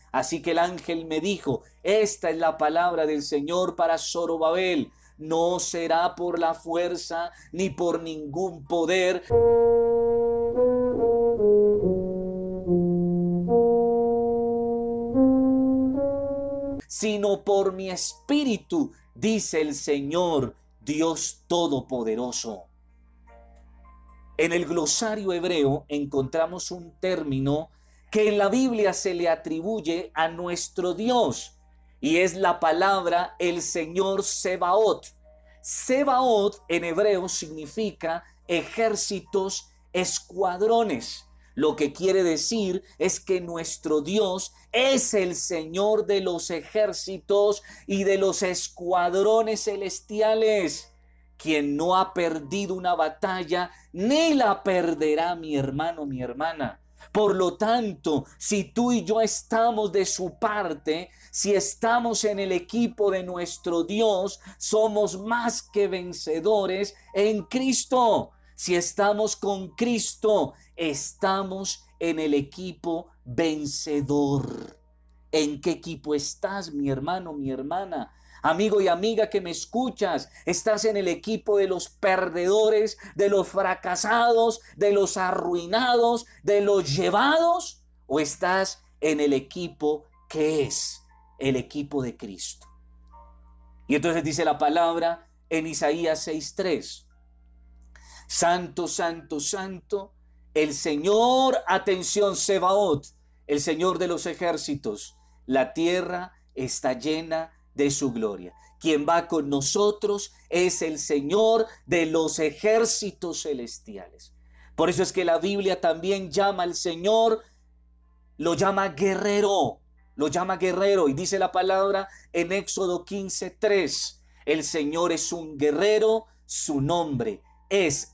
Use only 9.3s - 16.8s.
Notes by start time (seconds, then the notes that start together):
9.30 A#3
10.54 B3
10.97 A#3
11.37 G#3
11.82 F#3
12.66 F3
13.47 A#3
15.13 C4
15.94 C#4